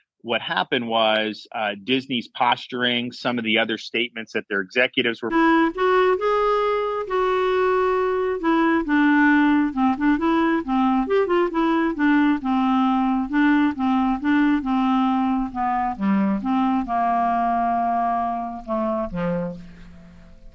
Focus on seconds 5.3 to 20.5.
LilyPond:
\new Staff \with { instrumentName = "clarinet" } { \time 4/4 \tempo 4 = 135 e'4 fis'4 gis'2 | fis'2. e'4 | d'2 c'8 d'8 e'4 | c'4 g'8 f'8 e'4 d'4 |
c'2 d'4 c'4 | d'4 c'2 b4 | g4 c'4 ais2~ | ais2 a4 f4 | }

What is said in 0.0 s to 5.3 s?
what happened was uh, Disney's posturing, some of the other statements that their executives were